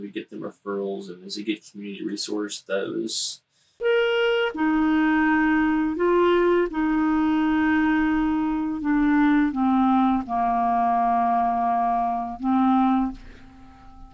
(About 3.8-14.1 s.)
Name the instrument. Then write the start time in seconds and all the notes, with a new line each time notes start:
clarinet
3.80 A#4
4.54 D#4
5.96 F4
6.70 D#4
8.81 D4
9.51 C4
10.26 A#3
12.39 C4